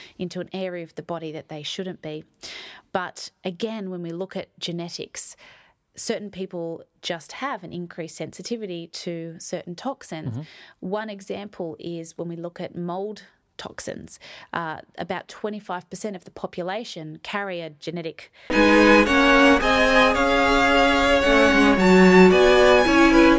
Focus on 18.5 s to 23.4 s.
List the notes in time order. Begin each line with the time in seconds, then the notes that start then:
18.50 G#3 D#4 B4 G#5
19.05 A#3 C#4 C#5 F#5
19.58 C4 G#4 D#5 G#5
20.14 C#4 C#5 F5
21.21 A3 C#4 F#5
21.52 G#3
21.77 F#3 F#4 A5
22.29 B3 D5 G#5
22.84 C#4 E4 C#5
23.11 B4